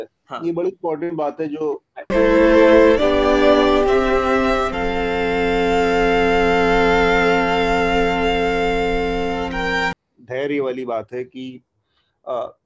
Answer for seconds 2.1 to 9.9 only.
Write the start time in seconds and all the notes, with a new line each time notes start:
2.10 A3 E4 A4 C5
2.97 B3 D4 G4 D5
3.86 C4 E5
4.72 F3 A4 F5
9.51 A#4 G5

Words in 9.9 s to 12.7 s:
धैर्य वाली बात है कि आ,